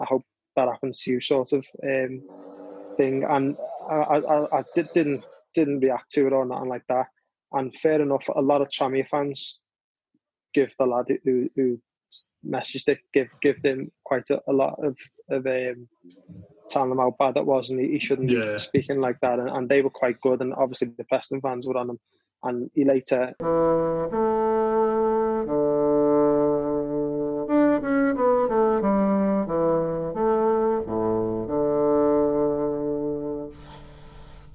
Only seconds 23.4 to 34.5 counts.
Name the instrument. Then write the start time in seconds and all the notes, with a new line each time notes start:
bassoon
23.40 E3
24.10 A3
25.45 D3
27.47 D4
27.81 C#4
28.15 B3
28.48 A3
28.81 G3
29.46 E3
30.13 A3
30.86 A2
31.47 D3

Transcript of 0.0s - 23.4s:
hope that happens to you," sort of um, thing, and I, I, I did, didn't didn't react to it or nothing like that. And fair enough, a lot of Tranmere fans give the lad who, who messaged it give give them quite a, a lot of of um, telling them how bad that was, and he, he shouldn't Yeah. be speaking like that. And, and they were quite good, and obviously the Preston fans were on him. And he later